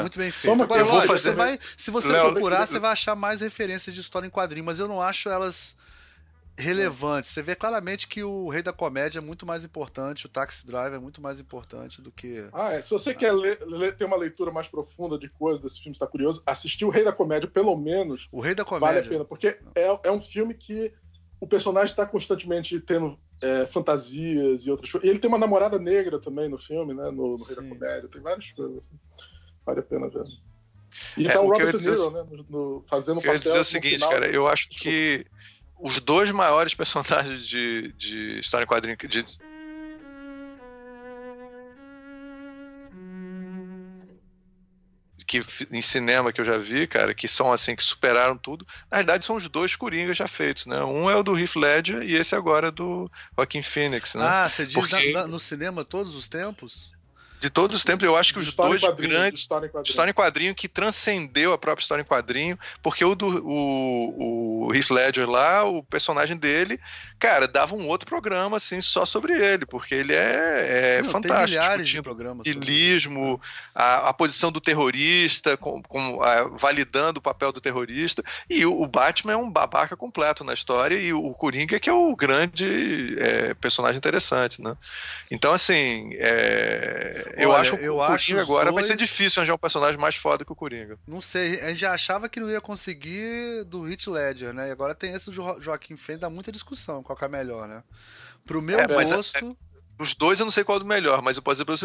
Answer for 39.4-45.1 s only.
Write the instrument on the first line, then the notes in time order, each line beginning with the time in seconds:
cello
39.40 D#4
40.00 C#4
40.58 B3
41.75 C#4
42.90 F#3